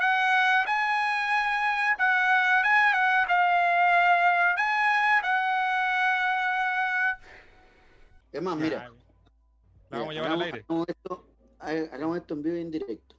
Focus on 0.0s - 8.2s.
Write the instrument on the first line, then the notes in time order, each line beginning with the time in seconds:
trumpet
0.00 F#5
0.66 G#5
1.98 F#5
2.63 G#5
2.93 F#5
3.28 F5
4.56 G#5
5.22 F#5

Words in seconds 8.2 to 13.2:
Es más, mira. Ah, La vamos a mira, llevar al hagamos- aire. Hagamos esto, ha- hagamos esto en vivo y en directo.